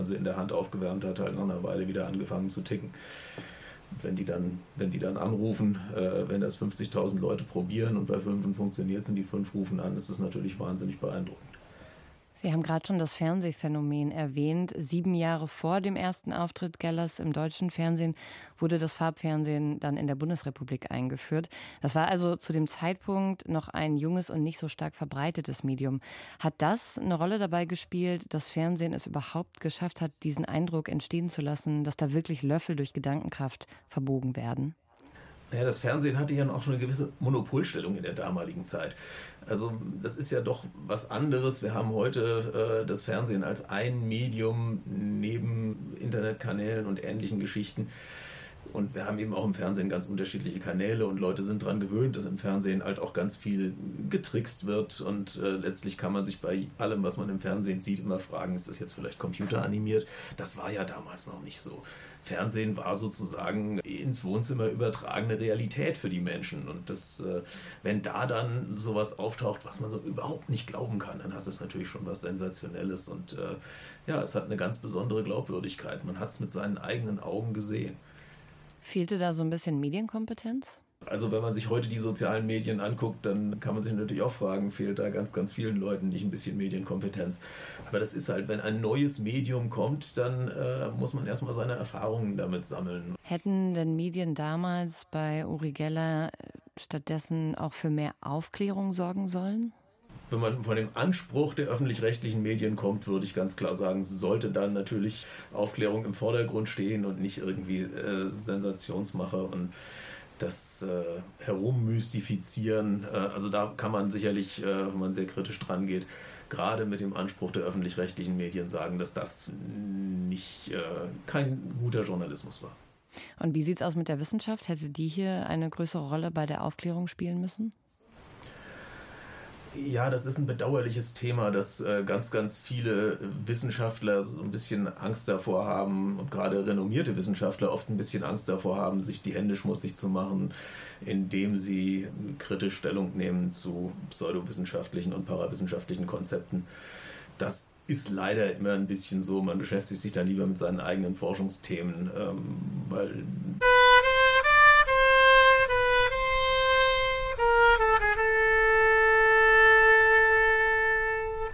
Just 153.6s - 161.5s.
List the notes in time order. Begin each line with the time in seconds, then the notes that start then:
153.61 B4
154.02 C5
154.43 D5
154.86 C5
155.68 B4
156.10 C5
157.38 A#4
157.78 A4
157.99 G#4
158.16 A4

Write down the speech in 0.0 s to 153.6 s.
sie in der Hand aufgewärmt hat, halt nach einer Weile wieder angefangen zu ticken wenn die dann, wenn die dann anrufen, äh, wenn das 50.000 Leute probieren und bei fünf funktioniert, sind die fünf rufen an, ist das natürlich wahnsinnig beeindruckend. Sie haben gerade schon das Fernsehphänomen erwähnt. Sieben Jahre vor dem ersten Auftritt Gellers im deutschen Fernsehen wurde das Farbfernsehen dann in der Bundesrepublik eingeführt. Das war also zu dem Zeitpunkt noch ein junges und nicht so stark verbreitetes Medium. Hat das eine Rolle dabei gespielt, dass Fernsehen es überhaupt geschafft hat, diesen Eindruck entstehen zu lassen, dass da wirklich Löffel durch Gedankenkraft verbogen werden? Naja, das Fernsehen hatte ja auch schon eine gewisse Monopolstellung in der damaligen Zeit. Also das ist ja doch was anderes. Wir haben heute äh, das Fernsehen als ein Medium neben Internetkanälen und ähnlichen Geschichten und wir haben eben auch im Fernsehen ganz unterschiedliche Kanäle und Leute sind daran gewöhnt, dass im Fernsehen halt auch ganz viel getrickst wird und äh, letztlich kann man sich bei allem, was man im Fernsehen sieht, immer fragen, ist das jetzt vielleicht computeranimiert? Das war ja damals noch nicht so. Fernsehen war sozusagen ins Wohnzimmer übertragene Realität für die Menschen und das, äh, wenn da dann sowas auftaucht, was man so überhaupt nicht glauben kann, dann hat es natürlich schon was Sensationelles und äh, ja, es hat eine ganz besondere Glaubwürdigkeit. Man hat es mit seinen eigenen Augen gesehen. Fehlte da so ein bisschen Medienkompetenz? Also wenn man sich heute die sozialen Medien anguckt, dann kann man sich natürlich auch fragen, fehlt da ganz, ganz vielen Leuten nicht ein bisschen Medienkompetenz. Aber das ist halt, wenn ein neues Medium kommt, dann äh, muss man erstmal seine Erfahrungen damit sammeln. Hätten denn Medien damals bei Uri Geller äh, stattdessen auch für mehr Aufklärung sorgen sollen? Wenn man von dem Anspruch der öffentlich-rechtlichen Medien kommt, würde ich ganz klar sagen, sollte dann natürlich Aufklärung im Vordergrund stehen und nicht irgendwie äh, Sensationsmache und das äh, Herummystifizieren. Äh, also da kann man sicherlich, äh, wenn man sehr kritisch dran geht, gerade mit dem Anspruch der öffentlich-rechtlichen Medien sagen, dass das nicht äh, kein guter Journalismus war. Und wie sieht es aus mit der Wissenschaft? Hätte die hier eine größere Rolle bei der Aufklärung spielen müssen? Ja, das ist ein bedauerliches Thema, dass äh, ganz, ganz viele Wissenschaftler so ein bisschen Angst davor haben und gerade renommierte Wissenschaftler oft ein bisschen Angst davor haben, sich die Hände schmutzig zu machen, indem sie kritisch Stellung nehmen zu pseudowissenschaftlichen und parawissenschaftlichen Konzepten. Das ist leider immer ein bisschen so. Man beschäftigt sich da lieber mit seinen eigenen Forschungsthemen, ähm, weil